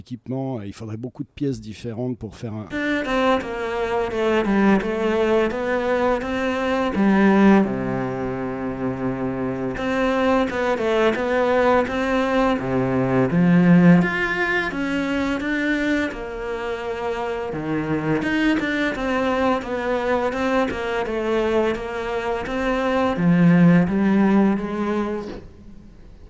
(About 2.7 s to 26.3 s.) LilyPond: \new Staff \with { instrumentName = "cello" } { \time 4/4 \tempo 4 = 85 d'8 c'8 ais4 a8 g8 a4 | b4 c'4 g4 c4~ | c2 c'4 b8 a8 | b4 c'4 c4 f4 |
f'4 cis'4 d'4 ais4~ | ais4 dis4 dis'8 d'8 c'4 | b4 c'8 ais8 a4 ais4 | c'4 f4 g4 gis4 | }